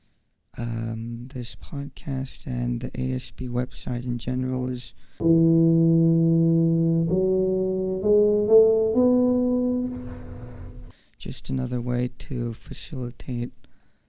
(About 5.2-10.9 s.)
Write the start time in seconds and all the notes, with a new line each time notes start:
5.20 E3
7.09 F#3
8.01 G#3
8.47 A3
8.94 B3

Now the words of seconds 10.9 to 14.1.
just another way to facilitate